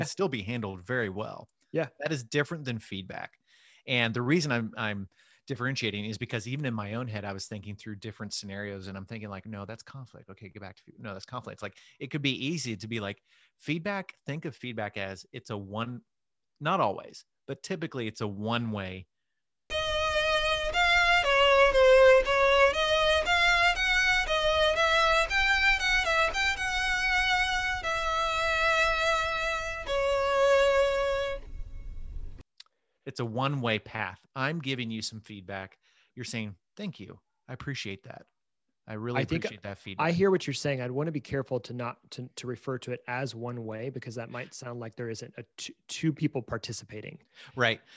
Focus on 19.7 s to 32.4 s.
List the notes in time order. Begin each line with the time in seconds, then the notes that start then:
19.70 D#5
20.73 F5
21.23 C#5
21.72 C5
22.25 C#5
22.73 D#5
23.25 F5
23.75 F#5
24.26 D#5
24.75 E5
25.29 G5
25.79 F#5
26.04 E5
26.33 G5
26.56 F#5
27.82 E5
29.86 C#5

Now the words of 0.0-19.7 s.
still be handled very well. Yeah. That is different than feedback. And the reason I'm, I'm differentiating is because even in my own head, I was thinking through different scenarios and I'm thinking like, no, that's conflict. Okay, get back to no, that's conflict. It's like it could be easy to be like feedback. Think of feedback as it's a one, not always, but typically it's a one way.